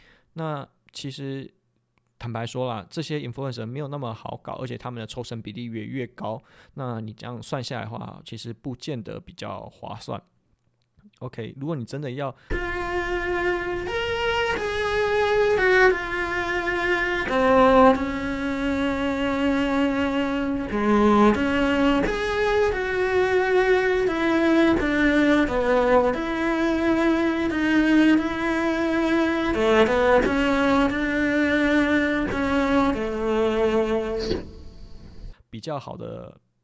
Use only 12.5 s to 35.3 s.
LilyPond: \new Staff \with { instrumentName = "cello" } { \time 4/4 \tempo 4 = 88 f'2 ais'4 gis'4~ | gis'8 fis'8 f'2 c'4 | cis'1 | gis4 cis'4 gis'4 fis'4~ |
fis'4 e'4 d'4 b4 | e'2 dis'4 e'4~ | e'4 a8 b8 cis'4 d'4~ | d'4 cis'4 a2 | }